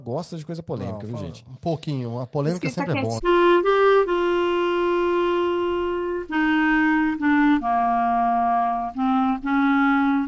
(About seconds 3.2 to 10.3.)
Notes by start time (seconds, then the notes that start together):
3.22 F4
3.63 G4
4.05 F4
6.29 D#4
7.17 D4
7.60 A#3
8.94 C4
9.42 C#4